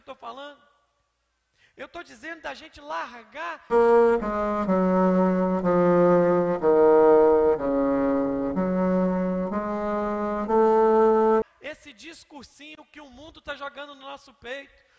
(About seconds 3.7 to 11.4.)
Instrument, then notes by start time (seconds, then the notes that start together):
bassoon
3.70 A#3
4.20 G#3
4.66 F#3
5.62 F3
6.60 D#3
7.57 C#3
8.54 F#3
9.50 G#3
10.47 A3